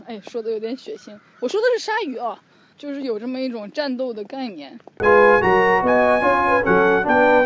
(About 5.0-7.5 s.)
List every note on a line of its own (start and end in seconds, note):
5.00 5.41 G#3
5.00 5.41 F4
5.00 5.41 B4
5.00 5.42 G#5
5.41 5.82 F#3
5.41 6.21 F#4
5.41 5.82 A#4
5.41 5.83 A#5
5.82 6.21 B3
5.82 6.22 D#5
5.82 6.65 G#5
6.21 6.62 C#4
6.21 6.62 F4
6.21 6.43 C#5
6.47 6.63 B4
6.63 7.06 F#3
6.63 7.03 C#4
6.63 7.04 A4
6.63 7.05 F#5
7.03 7.45 B3
7.03 7.44 D4
7.03 7.45 B4
7.03 7.45 G5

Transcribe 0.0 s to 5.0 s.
哎，说的有点血腥。我说的是鲨鱼啊，就是有这么一种战斗的概念。